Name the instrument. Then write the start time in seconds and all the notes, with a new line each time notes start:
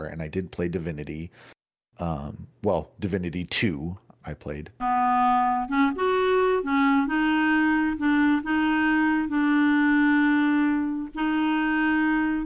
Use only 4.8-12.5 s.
clarinet
4.80 B3
5.68 C#4
5.95 F#4
6.63 C#4
7.06 D#4
7.97 D4
8.42 D#4
9.28 D4
11.15 D#4